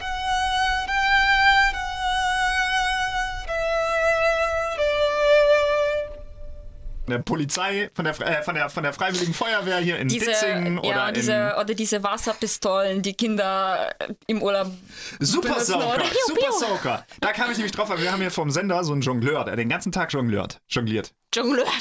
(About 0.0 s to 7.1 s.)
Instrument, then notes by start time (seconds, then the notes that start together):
violin
0.00 F#5
0.87 G5
1.73 F#5
3.47 E5
4.77 D5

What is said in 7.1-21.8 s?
der Polizei, von der, äh, von der, von der Freiwilligen Feuerwehr hier in Diese, Ditzingen ja, oder diese, oder diese Wasserpistolen, die Kinder im Urlaub in Super Soaker? Super Soaker. Da kam ich nämlich drauf, weil wir haben hier vom Sender so einen Jongleur, der den ganzen Tag jongliert, jongliert. Jongleur.